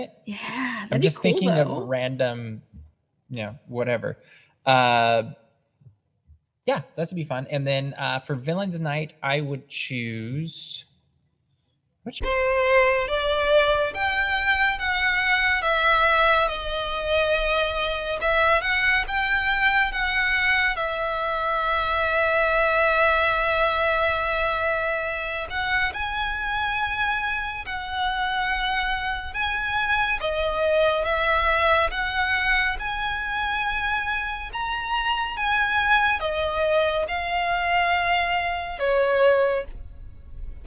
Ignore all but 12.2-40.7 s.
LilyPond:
\new Staff \with { instrumentName = "violin" } { \time 4/4 \tempo 4 = 70 c''4 d''4 g''4 fis''4 | e''4 dis''2 e''8 fis''8 | g''4 fis''4 e''2~ | e''2.~ e''8 fis''8 |
gis''2 fis''2 | gis''4 dis''4 e''4 fis''4 | gis''2 ais''4 gis''4 | dis''4 f''2 cis''4 | }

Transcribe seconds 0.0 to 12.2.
it? Yeah. I'm just cool, thinking though. of random, you know, whatever. Uh, yeah, that would be fun. And then uh, for villains night, I would choose. Which